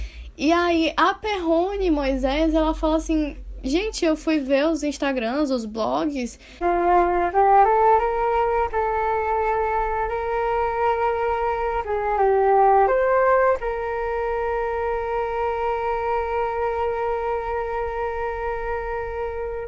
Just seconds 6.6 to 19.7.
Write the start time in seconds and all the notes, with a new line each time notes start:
6.61 F4
7.32 G4
7.64 A4
7.99 A#4
8.72 A4
10.08 A#4
11.84 G#4
12.18 G4
12.87 C5
13.60 A#4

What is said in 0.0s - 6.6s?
E aí, a Perrone Moisés, ela fala assim: gente, eu fui ver os Instagrams, os blogs